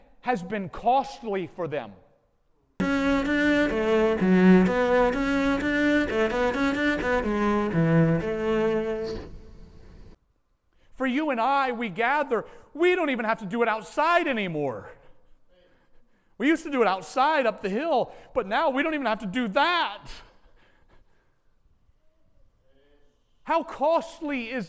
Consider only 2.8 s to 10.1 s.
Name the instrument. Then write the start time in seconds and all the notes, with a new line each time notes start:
cello
2.80 C#4
3.25 D4
3.69 A3
4.20 F#3
4.66 B3
5.13 C#4
5.60 D4
6.10 A3
6.30 B3
6.54 C#4
6.74 D4
7.01 B3
7.23 G#3
7.73 E3
8.21 A3